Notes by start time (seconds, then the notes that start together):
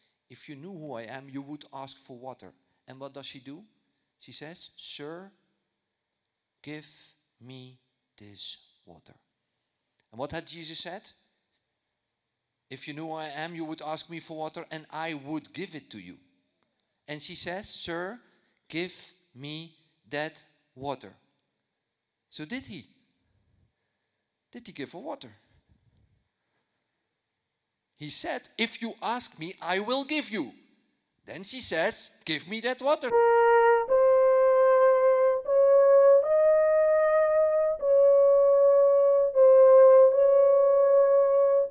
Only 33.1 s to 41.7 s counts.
33.10 A#4
33.88 C5
35.45 C#5
36.22 D#5
37.79 C#5
39.34 C5
40.11 C#5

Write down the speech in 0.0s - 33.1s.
If you knew who I am, you would ask for water. And what does she do? She says, Sir, give me this water. And what had Jesus said? If you knew I am, you would ask me for water, and I would give it to you. And she says, Sir, give me that water. So did he? Did he give her water? He said, If you ask me, I will give you. Then she says, Give me that water.